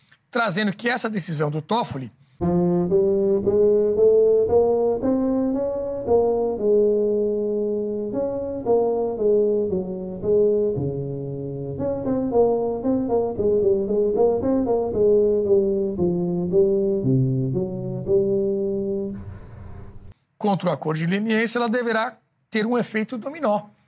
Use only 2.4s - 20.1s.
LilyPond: \new Staff \with { instrumentName = "tuba" } { \time 4/4 \tempo 4 = 115 f4 g4 gis4 a4 | ais4 c'4 cis'4 ais4 | gis2. cis'4 | ais4 gis4 fis4 gis4 |
cis2 cis'8 c'8 ais4 | c'8 ais8 gis8 g8 gis8 ais8 c'8 ais8 | gis4 g4 f4 g4 | c4 fis4 g2 | }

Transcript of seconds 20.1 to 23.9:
contra o acordo de leniência, ela deverá ter um efeito dominó.